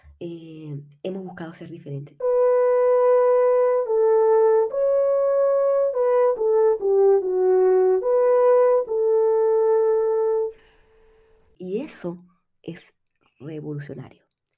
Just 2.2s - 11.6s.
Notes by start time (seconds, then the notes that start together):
2.20 B4
3.86 A4
4.70 C#5
5.93 B4
6.37 A4
6.80 G4
7.21 F#4
8.01 B4
8.87 A4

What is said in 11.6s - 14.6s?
Y eso es revolucionario,